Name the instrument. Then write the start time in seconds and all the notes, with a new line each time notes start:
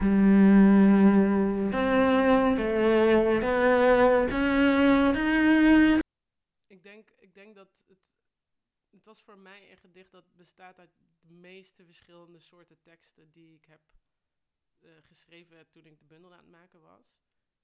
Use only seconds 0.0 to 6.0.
cello
0.00 G3
1.72 C4
2.57 A3
3.41 B3
4.31 C#4
5.14 D#4